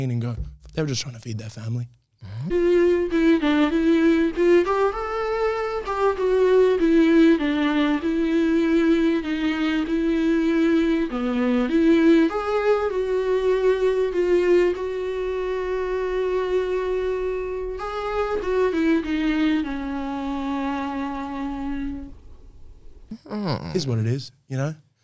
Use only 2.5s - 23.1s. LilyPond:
\new Staff \with { instrumentName = "viola" } { \time 4/4 \tempo 4 = 98 f'4 e'8 d'8 e'4 f'8 g'8 | a'4. g'8 fis'4 e'4 | d'4 e'2 dis'4 | e'2 b4 e'4 |
gis'4 fis'2 f'4 | fis'1~ | fis'4 gis'4 fis'8 e'8 dis'4 | cis'1 | }